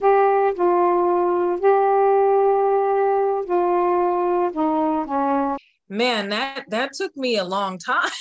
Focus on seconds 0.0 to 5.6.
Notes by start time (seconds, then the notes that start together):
0.00 G4
0.54 F4
1.59 G4
3.44 F4
4.53 D#4
5.05 C#4